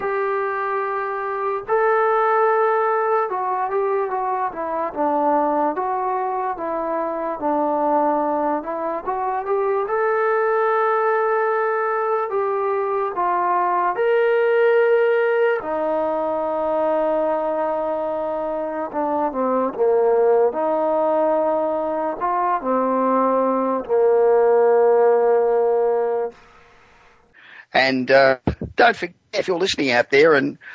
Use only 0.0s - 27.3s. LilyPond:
\new Staff \with { instrumentName = "trombone" } { \time 4/4 \tempo 4 = 73 g'2 a'2 | fis'8 g'8 fis'8 e'8 d'4 fis'4 | e'4 d'4. e'8 fis'8 g'8 | a'2. g'4 |
f'4 ais'2 dis'4~ | dis'2. d'8 c'8 | ais4 dis'2 f'8 c'8~ | c'4 ais2. | }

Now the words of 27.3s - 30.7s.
And uh, don't forget, if you're listening out there and